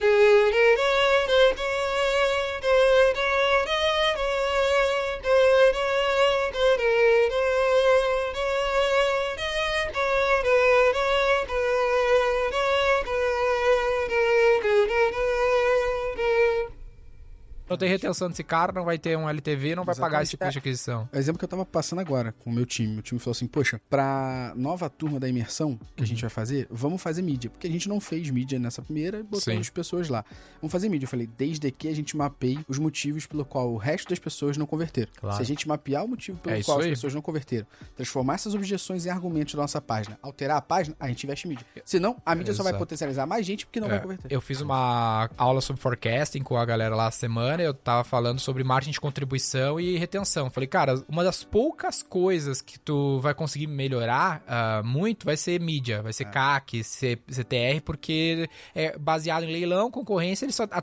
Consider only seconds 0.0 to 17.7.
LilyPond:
\new Staff \with { instrumentName = "violin" } { \time 4/4 \tempo 4 = 115 gis'4 ais'8 cis''4 c''8 cis''4~ | cis''4 c''4 cis''4 dis''4 | cis''2 c''4 cis''4~ | cis''8 c''8 ais'4 c''2 |
cis''2 dis''4 cis''4 | b'4 cis''4 b'2 | cis''4 b'2 ais'4 | gis'8 ais'8 b'2 ais'4 | }